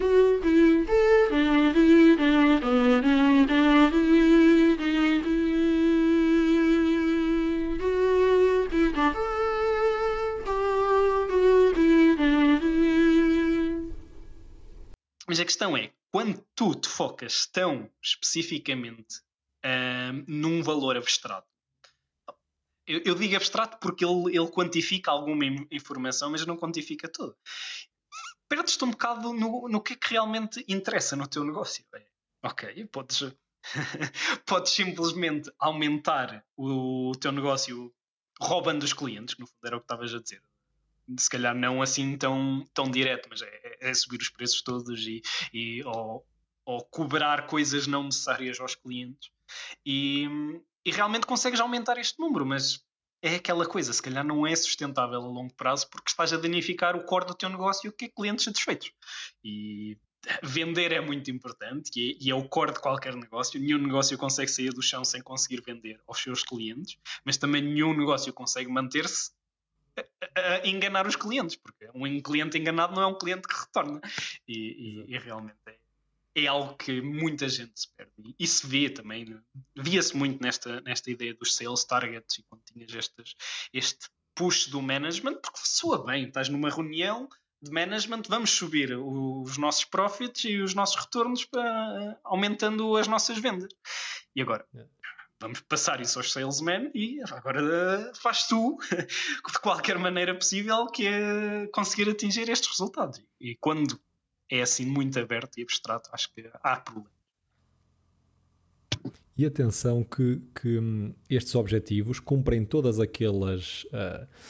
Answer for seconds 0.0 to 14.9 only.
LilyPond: \new Staff \with { instrumentName = "viola" } { \time 4/4 \tempo 4 = 138 fis'4 e'4 a'4 d'4 | e'4 d'4 b4 cis'4 | d'4 e'2 dis'4 | e'1~ |
e'2 fis'2 | e'8 d'8 a'2. | g'2 fis'4 e'4 | d'4 e'2. | }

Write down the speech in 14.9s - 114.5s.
Mas a questão é, quando tu te focas tão especificamente num valor abstrato, eu, eu, digo abstrato porque ele, ele quantifica alguma informação, mas não quantifica tudo. Perdes-te um bocado no, no que é que realmente interessa no teu negócio. É, ok, podes, podes simplesmente aumentar o, teu negócio roubando os clientes, no fundo era o que estavas a dizer. Se calhar não assim tão, tão direto, mas é, é subir os preços todos e, e ou, ou cobrar coisas não necessárias aos clientes. E, e realmente consegues aumentar este número, mas é aquela coisa, se calhar não é sustentável a longo prazo porque estás a danificar o core do teu negócio que é clientes satisfeitos. E vender é muito importante e é, e é, o core de qualquer negócio. Nenhum negócio consegue sair do chão sem conseguir vender aos seus clientes, mas também nenhum negócio consegue manter-se a, a enganar os clientes, porque um cliente enganado não é um cliente que retorna. E, e, e realmente é, é algo que muita gente se perde. E se vê também, né? via-se muito nesta, nesta ideia dos sales targets e quando tinhas estas, este push do management, porque soa bem, estás numa reunião de management, vamos subir os nossos profits e os nossos retornos para, aumentando as nossas vendas. E agora, vamos passar isso aos salesmen e agora faz tu de qualquer maneira possível que é conseguir atingir estes resultados. E quando é assim muito aberto e abstrato, acho que há problema. E atenção que, que hum, estes objetivos cumprem todas aquelas, uh,